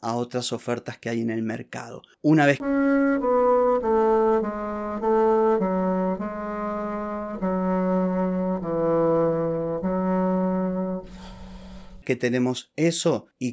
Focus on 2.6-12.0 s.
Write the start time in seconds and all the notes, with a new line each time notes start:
2.60 C#4
3.20 B3
3.81 A3
4.41 G#3
5.01 A3
5.58 F#3
6.18 G#3
7.41 F#3
8.61 E3
9.82 F#3